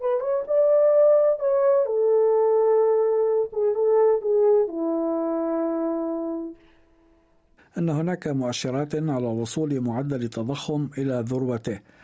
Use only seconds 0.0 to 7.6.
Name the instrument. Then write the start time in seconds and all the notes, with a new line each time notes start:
horn
0.00 B4
0.20 C#5
0.47 D5
1.39 C#5
1.85 A4
3.52 G#4
3.74 A4
4.21 G#4
4.67 E4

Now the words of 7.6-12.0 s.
أن هناك مؤشرات على وصول معدل التضخم إلى ذروته